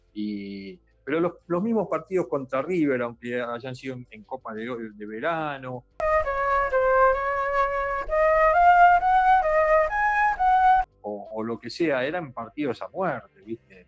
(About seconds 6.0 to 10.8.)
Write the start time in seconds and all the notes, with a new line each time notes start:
6.00 D#5
6.24 C#5
6.71 C5
7.13 C#5
8.08 D#5
8.53 F5
8.99 F#5
9.42 D#5
9.89 G#5
10.37 F#5